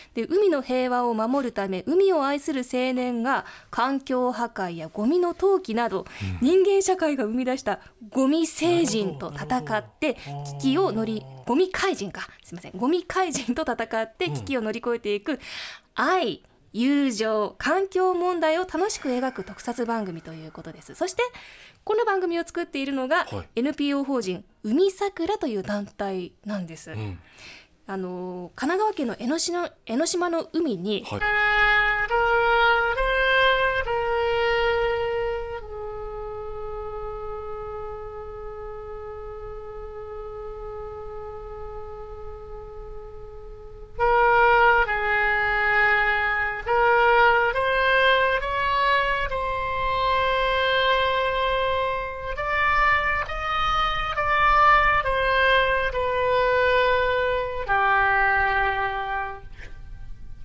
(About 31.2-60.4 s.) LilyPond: \new Staff \with { instrumentName = "oboe" } { \time 4/4 \tempo 4 = 68 gis'4 ais'4 c''4 ais'4~ | ais'4 gis'2.~ | gis'1~ | gis'2~ gis'8 ais'4 gis'8~ |
gis'4. ais'4 c''4 cis''8~ | cis''8 c''2.~ c''8 | d''4 dis''4 d''4 c''4 | b'2 g'2 | }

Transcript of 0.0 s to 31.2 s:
で海の平和を守るため海を愛する青年が環境破壊やゴミの投棄など、人間社会が生み出したゴミ星人と戦って危機を乗りゴミ怪人か。すみません。ゴミ怪人と戦って危機を乗り越えていく愛友情環境問題を楽しく描く特撮番組ということです。そしてこの番組を作っているのが、はい。NPO 法人海桜という団体なんです、ん。あの神奈川県の江ノ島江ノ島の海に、はい。